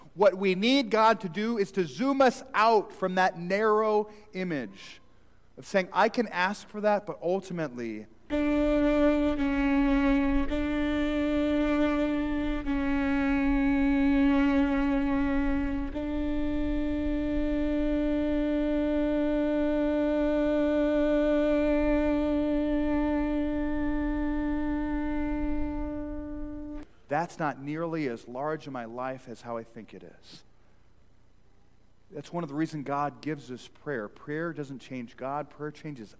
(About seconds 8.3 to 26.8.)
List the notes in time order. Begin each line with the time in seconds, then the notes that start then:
8.30 D4
9.37 C#4
10.49 D4
12.64 C#4
15.93 D4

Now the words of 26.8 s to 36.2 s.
that's not nearly as large in my life as how I think it is. That's one of the reasons God gives us prayer. Prayer doesn't change God, prayer changes